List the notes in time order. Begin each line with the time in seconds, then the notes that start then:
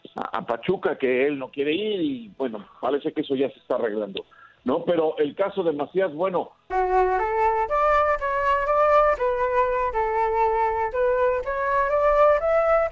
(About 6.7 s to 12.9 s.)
6.70 F#4
7.18 A4
7.68 D5
8.19 C#5
8.66 D5
9.18 B4
9.92 A4
10.92 B4
11.44 C#5
11.89 D5
12.40 E5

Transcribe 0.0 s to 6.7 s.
a- Pachuca, que él no quiere ir y bueno, parece que eso ya se está arreglando, ¿no? Pero el caso de Macías, bueno,